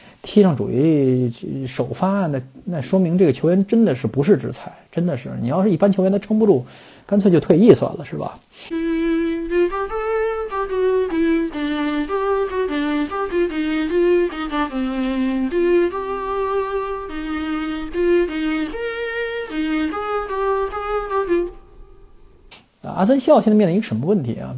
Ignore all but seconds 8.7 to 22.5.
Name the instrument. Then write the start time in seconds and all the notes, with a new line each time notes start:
viola
8.70 E4
9.49 F4
9.70 G4
9.89 A4
10.50 G4
10.69 F#4
11.10 E4
11.53 D4
12.08 G4
12.50 F#4
12.68 D4
13.09 G4
13.31 F4
13.49 D#4
13.89 F4
14.31 D#4
14.50 D4
14.69 C4
15.51 F4
15.90 G4
17.09 D#4
17.94 F4
18.28 D#4
18.72 A#4
19.50 D#4
19.91 G#4
20.28 G4
20.71 G#4
21.10 G4
21.27 F4